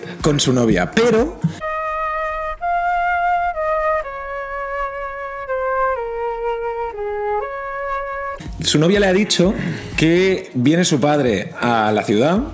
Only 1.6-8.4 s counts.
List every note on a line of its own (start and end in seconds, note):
1.60 2.57 D#5
2.60 3.54 F5
3.54 4.02 D#5
4.03 5.48 C#5
5.48 5.95 C5
5.95 6.92 A#4
6.93 7.40 G#4
7.40 8.37 C#5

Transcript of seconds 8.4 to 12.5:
su novia le ha dicho que viene su padre a la ciudad